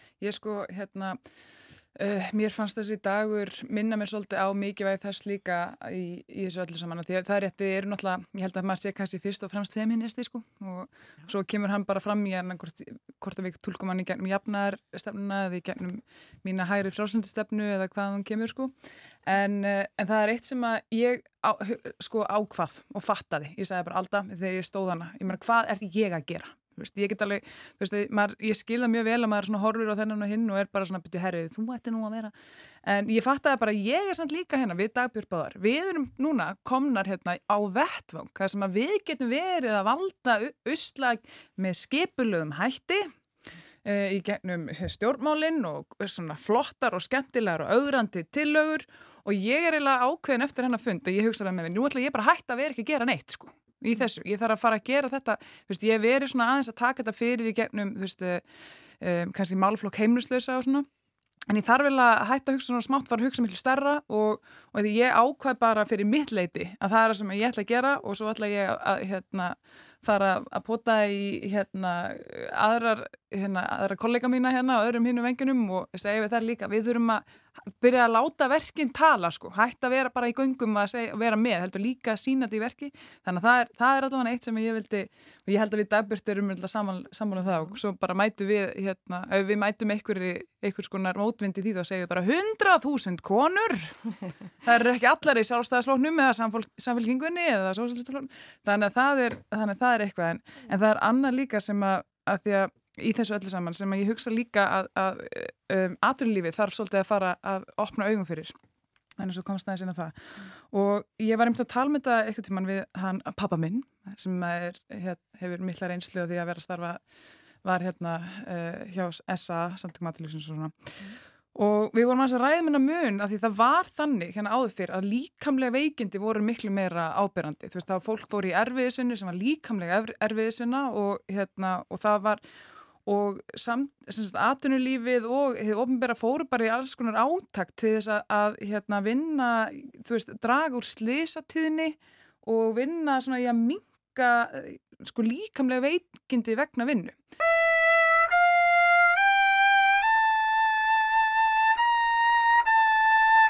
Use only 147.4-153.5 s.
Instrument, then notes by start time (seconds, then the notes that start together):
trumpet
147.40 E5
148.30 F5
149.16 G5
150.02 A5
151.77 A#5
152.65 A5